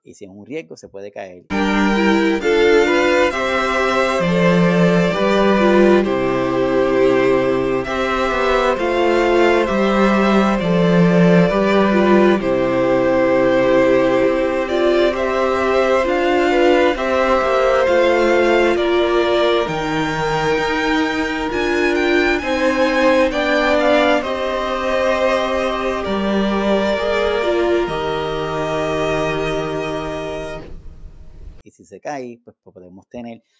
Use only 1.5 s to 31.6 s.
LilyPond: <<
  \new Staff \with { instrumentName = "violin" } { \time 4/4 \tempo 4 = 66 g''4 f''4 e''4 d''4~ | d''4 c''2 e''4 | f''4 e''4 d''2 | c''2~ c''8 d''8 e''4 |
f''4 e''4 f''4 d''4 | g''2 gis''8 g''8 gis''4 | g''8 f''8 dis''2 d''4~ | d''4 dis''2. | }
  \new Staff \with { instrumentName = "violin" } { \time 4/4 ais'4 a'8 b'8 c''2 | b'4 g'2 c''4~ | c''2. b'4 | g'2. c''4~ |
c''8 b'8 c''2 ais'4~ | ais'2. c''4 | d''4 c''2 ais'4~ | ais'1 | }
  \new Staff \with { instrumentName = "viola" } { \time 4/4 d'8 e'8 f'4 g'4 a'4 | g'8 f'8 e'2 g'4 | f'4 g'4 a'4 g'8 f'8 | e'2~ e'8 f'8 g'4 |
f'4 g'4 f'2 | dis'2 f'4 dis'4 | d'4 g'2. | gis'8 f'8 g'2. | }
  \new Staff \with { instrumentName = "cello" } { \time 4/4 g4 d'4 c'4 f4 | g4 c2 c'8 b8 | a4 g4 f4 g4 | c2 c'2 |
d'4 c'8 ais8 a4 ais4 | dis4 dis'4 d'4 c'4 | b4 c'2 g4 | ais4 dis2. | }
>>